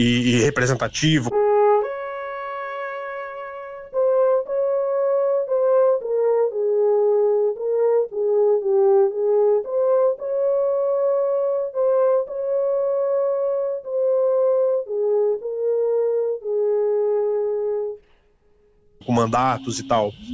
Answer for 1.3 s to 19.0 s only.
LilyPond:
\new Staff \with { instrumentName = "horn" } { \time 4/4 \tempo 4 = 115 gis'4 cis''2.~ | cis''4 c''4 cis''2 | c''4 ais'4 gis'2 | ais'4 gis'4 g'4 gis'4 |
c''4 cis''2. | c''4 cis''2. | c''2 gis'4 ais'4~ | ais'4 gis'2. | }